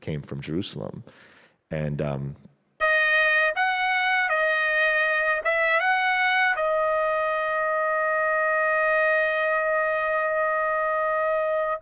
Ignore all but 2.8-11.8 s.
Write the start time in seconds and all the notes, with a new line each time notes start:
2.80 D#5
3.55 F#5
4.29 D#5
5.44 E5
5.80 F#5
6.55 D#5